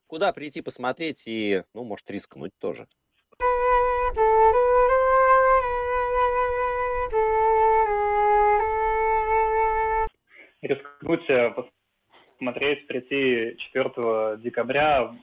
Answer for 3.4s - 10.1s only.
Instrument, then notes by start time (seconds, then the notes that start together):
flute
3.40 B4
4.16 A4
4.52 B4
4.88 C5
5.60 B4
7.12 A4
7.85 G#4
8.59 A4